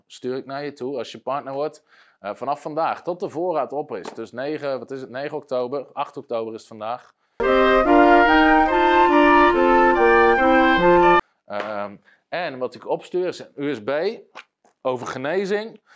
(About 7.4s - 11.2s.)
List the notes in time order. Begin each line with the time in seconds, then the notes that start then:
7.40 C4 G4 C5 D#5
7.84 D4 F4 A#4 F5
8.25 D#4 G5
8.66 F4 C5 A5
9.08 D4 D5 A#5
9.53 C4 A4 A5
9.94 A#3 D5 G5
10.36 C4 E4 C5
10.76 F3 F4 A5
11.01 D5